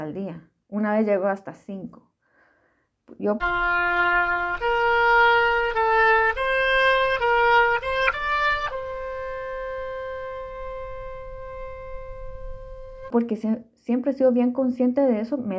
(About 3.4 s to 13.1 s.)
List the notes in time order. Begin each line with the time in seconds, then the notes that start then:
3.40 F4
4.60 A#4
5.74 A4
6.36 C5
7.20 A#4
7.81 C5
8.12 D5
8.70 C5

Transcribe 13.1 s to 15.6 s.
porque siempre he sido bien consciente de eso, me